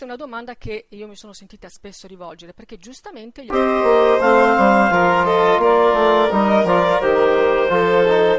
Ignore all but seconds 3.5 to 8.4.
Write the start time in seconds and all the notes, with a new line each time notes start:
3.50 C4 G4 C5 D#5
3.82 A#3
4.20 A3 C4 F5
4.58 G3
4.90 F3 F4 A#4
5.25 A4 D#5
5.58 A#3 A#4 D5
5.93 A3
6.31 G3 D#4 D#5
6.63 F3 F4 D5
7.00 D#3 G4 C5
7.69 F3 F4 A4
8.07 D#4